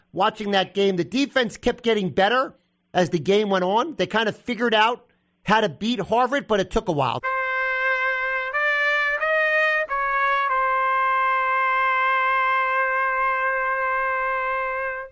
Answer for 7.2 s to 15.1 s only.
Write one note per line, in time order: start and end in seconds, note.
7.23 8.52 C5
8.52 9.18 D5
9.19 9.85 D#5
9.89 10.49 C#5
10.49 15.10 C5